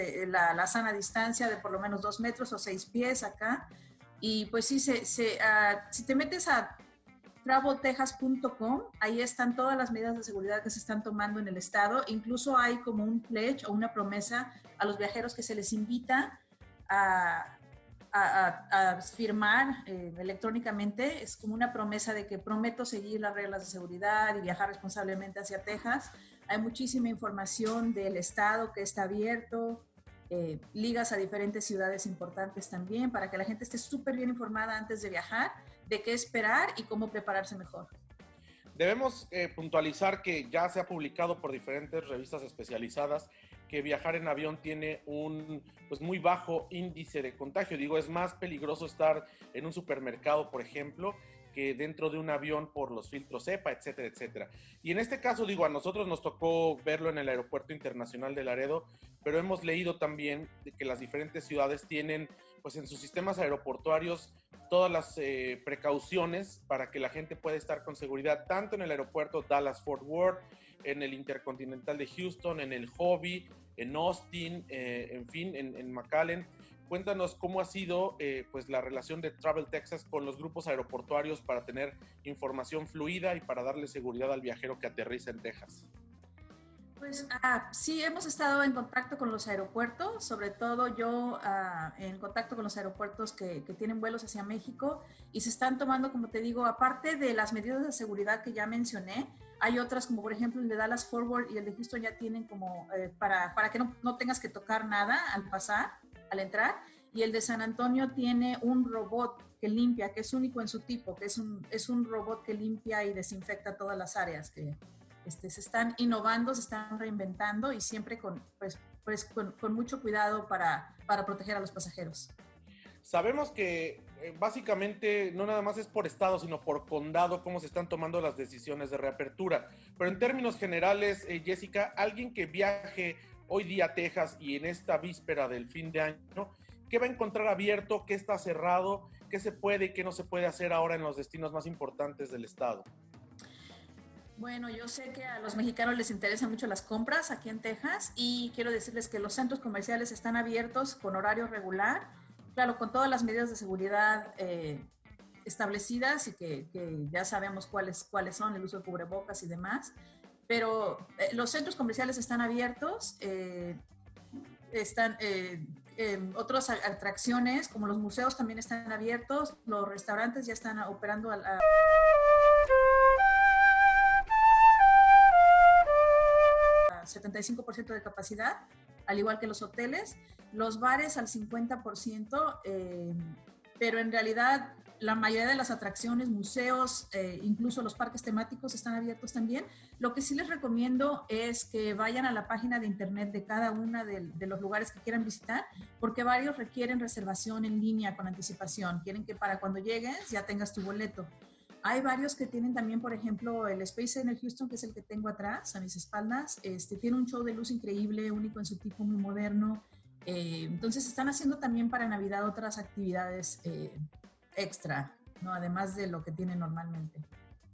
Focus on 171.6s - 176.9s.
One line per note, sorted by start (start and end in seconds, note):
171.60 172.12 D#5
172.12 172.65 D5
172.68 173.17 C5
173.17 174.23 G5
174.29 174.79 A5
174.79 175.31 G5
175.31 175.84 F5
175.85 176.89 D5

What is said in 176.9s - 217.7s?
75% de capacidad al igual que los hoteles, los bares al 50%, eh, pero en realidad la mayoría de las atracciones, museos, eh, incluso los parques temáticos están abiertos también. Lo que sí les recomiendo es que vayan a la página de internet de cada de, de los lugares que quieran visitar, porque varios requieren reservación en línea con anticipación. Quieren que para cuando llegues ya tengas tu boleto. Hay varios que tienen también, por ejemplo, el Space Center Houston, que es el que tengo atrás, a mis espaldas. Este, tiene un show de luz increíble, único en su tipo, muy moderno. Eh, entonces están haciendo también para Navidad otras actividades eh, extra, ¿no? además de lo que tienen normalmente.